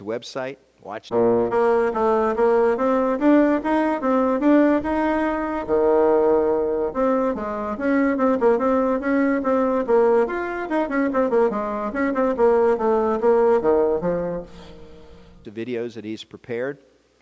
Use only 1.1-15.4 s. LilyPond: \new Staff \with { instrumentName = "bassoon" } { \time 4/4 \tempo 4 = 144 ais,4 ais4 a4 ais4 | c'4 d'4 dis'4 c'4 | d'4 dis'2 dis4~ | dis2 c'4 gis4 |
cis'4 c'8 ais8 c'4 cis'4 | c'4 ais4 f'4 dis'8 cis'8 | c'8 ais8 gis4 cis'8 c'8 ais4 | a4 ais4 dis4 f4 | }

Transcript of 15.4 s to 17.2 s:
the videos that he's prepared.